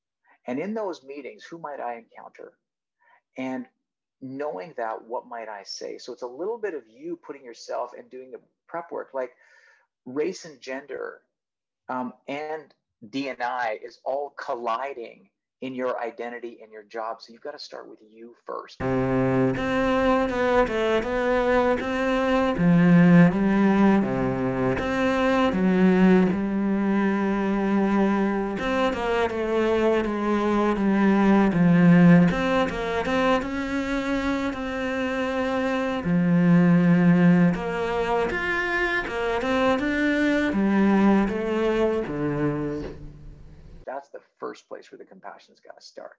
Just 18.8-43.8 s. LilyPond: \new Staff \with { instrumentName = "cello" } { \time 4/4 \tempo 4 = 80 c4 c'4 b8 a8 b4 | c'4 f4 g4 c4 | c'4 fis4 g2~ | g4 c'8 ais8 a4 gis4 |
g4 f4 c'8 ais8 c'8 cis'8~ | cis'4 c'2 f4~ | f4 ais4 f'4 ais8 c'8 | d'4 g4 a4 d4 | }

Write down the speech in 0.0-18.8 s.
And in those meetings, who might I encounter? And knowing that, what might I say? So it's a little bit of you putting yourself and doing the prep work, like race and gender um, and DNI is all colliding in your identity and your job. So you've got to start with you first.